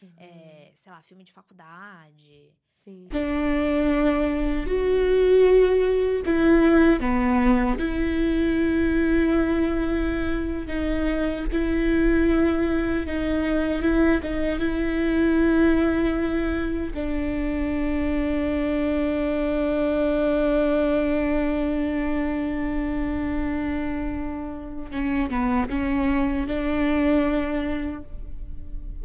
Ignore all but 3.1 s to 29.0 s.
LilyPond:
\new Staff \with { instrumentName = "viola" } { \time 4/4 \tempo 4 = 77 d'2 fis'2 | e'4 b4 e'2~ | e'4.~ e'16 dis'4 e'4~ e'16~ | e'8. dis'4 e'8 dis'8 e'4~ e'16~ |
e'4.~ e'16 d'2~ d'16~ | d'1~ | d'1 | cis'8 b8 cis'4 d'2 | }